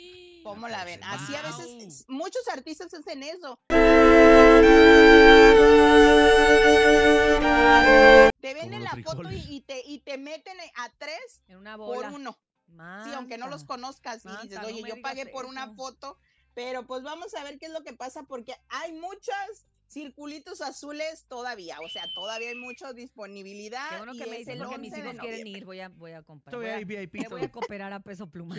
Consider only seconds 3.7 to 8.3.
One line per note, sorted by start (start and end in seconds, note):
3.70 4.63 C4
3.70 5.55 E4
3.70 7.41 A4
3.70 4.62 E5
4.62 5.56 C#4
4.62 5.54 G5
5.54 8.30 D4
5.54 7.40 D4
5.54 7.39 F#5
7.40 7.84 A#3
7.40 7.83 A#4
7.40 8.30 G5
7.83 8.30 A3
7.83 8.29 C5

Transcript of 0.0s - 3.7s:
¿Cómo la ven? Así a veces muchos artistas hacen eso.